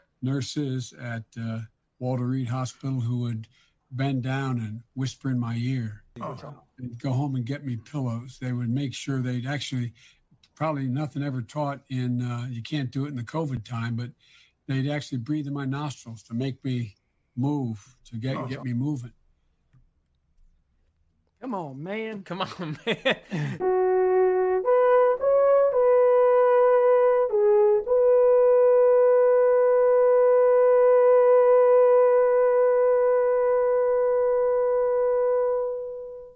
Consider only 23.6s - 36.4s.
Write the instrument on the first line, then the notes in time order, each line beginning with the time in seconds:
horn
23.60 F#4
24.64 B4
25.20 C#5
25.72 B4
27.30 G#4
27.86 B4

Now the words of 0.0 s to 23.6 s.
nurses at uh, Walter Reed Hospital who would bend down and whisper in my ear. Oh. And go home and get me pillows. They would make sure they'd actually probably nothing ever taught in uh, you can't do it in the COVID time, but they'd actually breathe in my nostrils to make me move, to get, get me moving. Come on, man. Come on, man.